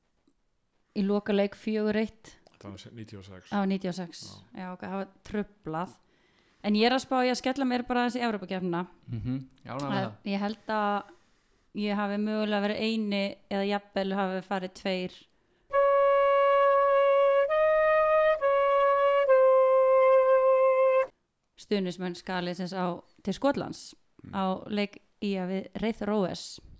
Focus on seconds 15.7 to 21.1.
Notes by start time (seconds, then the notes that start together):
15.70 C#5
17.47 D#5
18.38 C#5
19.26 C5